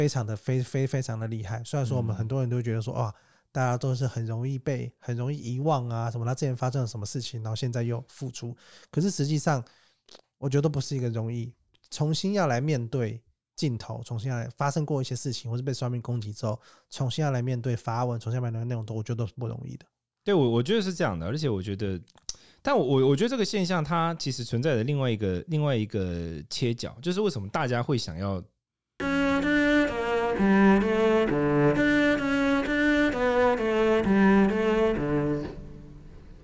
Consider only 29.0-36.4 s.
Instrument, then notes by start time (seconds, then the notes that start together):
cello
29.00 C#4
29.42 D4
29.88 A#3
30.38 G3
30.81 A3
31.29 D3
31.75 D4
32.18 C#4
32.66 D4
33.12 B3
33.58 A3
34.05 G3
34.49 A3
34.97 D3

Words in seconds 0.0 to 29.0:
非常的非非非常的厉害，虽然说我们很多人都觉得说，哇，大家都是很容易被很容易遗忘啊，什么他之前发生了什么事情，然后现在又复出，可是实际上，我觉得不是一个容易重新要来面对镜头，重新要来发生过一些事情，或是被刷屏攻击之后，重新要来面对发文，重新面对内容，都我觉得都是不容易的。对我，我觉得是这样的，而且我觉得，但我我我觉得这个现象它其实存在的另外一个另外一个切角，就是为什么大家会想要。